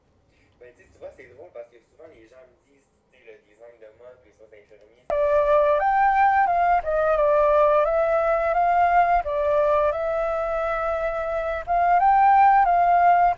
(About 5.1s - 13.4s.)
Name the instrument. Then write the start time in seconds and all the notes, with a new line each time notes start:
flute
5.10 D5
5.79 G5
6.46 F5
6.83 D#5
7.16 D5
7.85 E5
8.54 F5
9.24 D5
9.92 E5
11.66 F5
11.99 G5
12.65 F5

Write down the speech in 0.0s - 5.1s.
Ben, tu vois, c'est drôle parce que souvent, les gens me disent, tu sais, le design de mode, les soins infirmiers,